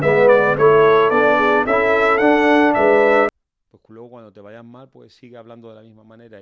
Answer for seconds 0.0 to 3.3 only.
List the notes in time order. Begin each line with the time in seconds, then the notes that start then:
0.00 G#3 B3 B4 E5
0.28 D5
0.56 A3 E4 A4 C#5
1.10 B3 D4 D5
1.37 G#4
1.65 C#4 E4 A4 E5
2.17 D4 F#5
2.74 G#3 B4 E5